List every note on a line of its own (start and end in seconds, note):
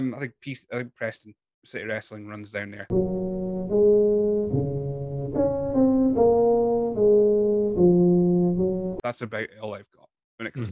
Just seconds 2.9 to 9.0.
2.90 3.69 F#3
3.69 4.50 G#3
4.52 5.33 C#3
5.35 5.74 C#4
5.74 6.14 C4
6.15 6.95 A#3
6.95 7.76 G#3
7.76 8.57 F3
8.57 8.97 F#3